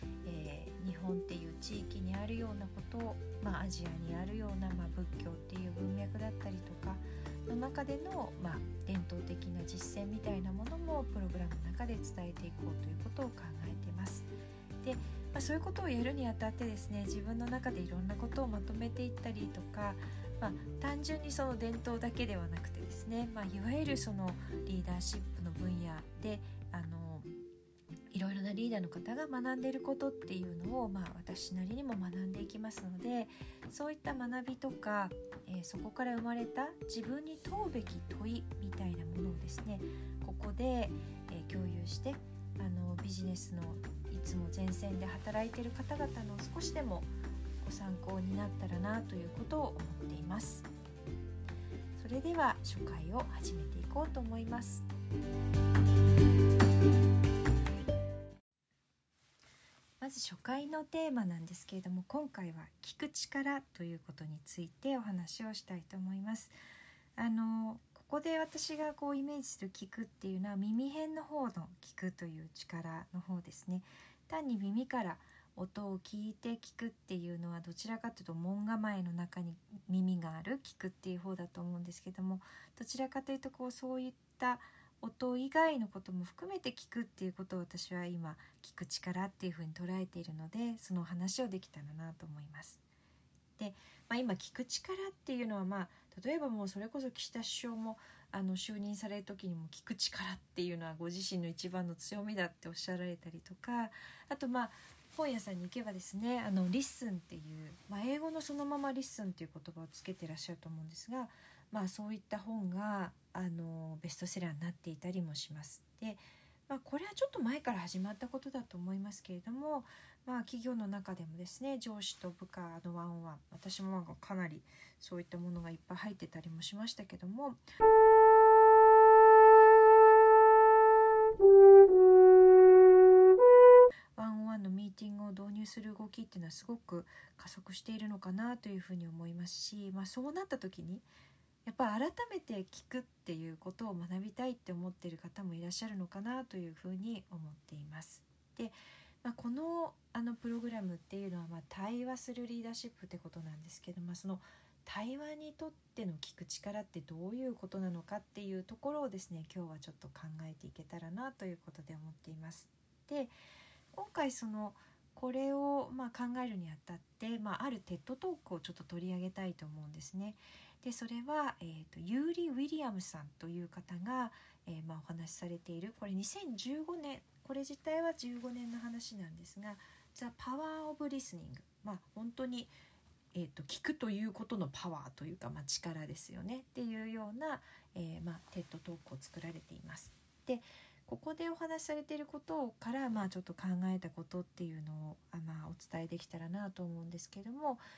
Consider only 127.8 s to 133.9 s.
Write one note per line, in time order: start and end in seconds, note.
127.80 131.35 A4
131.39 131.87 G4
131.87 133.37 F#4
133.37 133.88 B4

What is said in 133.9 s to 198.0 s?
ワンオンワンのミーティングを導入する動きっていうのはすごく加速しているのかなというふうに思いますし、まあ、そうなった時にやっぱ改めて聞くっていうことを学びたいって思っている方もいらっしゃるのかなというふうに思っています。でまあ、このあのプログラムっていうのはまあ対話するリーダーシップってことなんですけど、まあ、その対話にとっての聞く力ってどういうことなのかっていうところをですね今日はちょっと考えていけたらなということで思っています。で今回その これをま考えるにあたって、まあ、ある TED Talk をちょっと取り上げたいと思うんですね。でそれは、えーと、ユーリ・ウィリアムさんという方が、えー、ま、お話しされているこれ2015年これ自体は15年の話なんですが「The Power of Listening」まあ本当に、えーと、聞くということのパワーというか、まあ、力ですよねっていうような、えー、まあ、テッドトークを作られています。でここでお話しされていることから、まあ、ちょっと考えたことっていうのをあ、まあ、お伝えできたらなと思うんですけども、ま